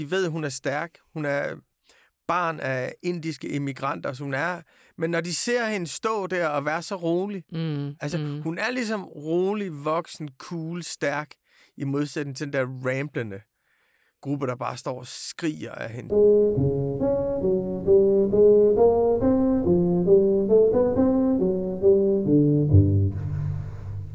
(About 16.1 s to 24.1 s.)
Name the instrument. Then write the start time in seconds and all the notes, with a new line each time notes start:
tuba
16.10 G#3
16.56 C#3
17.00 C#4
17.41 F#3
17.85 G3
18.31 G#3
18.76 A#3
19.20 C4
19.65 F3
20.06 G3
20.48 A3
20.72 B3
20.95 C4
21.39 F#3
21.81 G3
22.25 D3
22.70 G2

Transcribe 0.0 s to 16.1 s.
De ved, at hun er stærk. Hun er barn af indiske immigranter, som hun er. Men når de ser hende stå der og være så rolig, Mm, altså mm. hun er ligesom rolig, voksen, cool, stærk, i modsætning til den der ramblende gruppe, der bare står og skriger af hende.